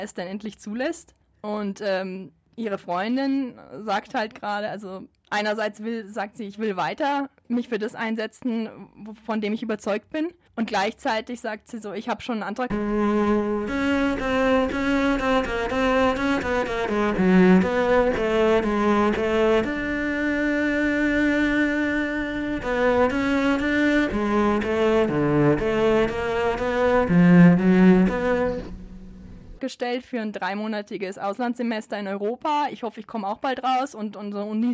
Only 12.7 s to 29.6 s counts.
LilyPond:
\new Staff \with { instrumentName = "cello" } { \time 4/4 \tempo 4 = 121 gis2 cis'4 c'4 | cis'4 c'8 ais8 c'4 cis'8 b8 | ais8 gis8 fis4 b4 a4 | gis4 a4 d'2~ |
d'1 | b4 cis'4 d'4 gis4 | a4 d4 a4 ais4 | b4 f4 fis4 b4 | }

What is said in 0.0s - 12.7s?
es dann endlich zulässt. Und ähm, ihre Freundin sagt halt gerade, also einerseits will, sagt sie, ich will weiter mich für das einsetzen, von dem ich überzeugt bin. Und gleichzeitig sagt sie so, ich habe schon einen Antrag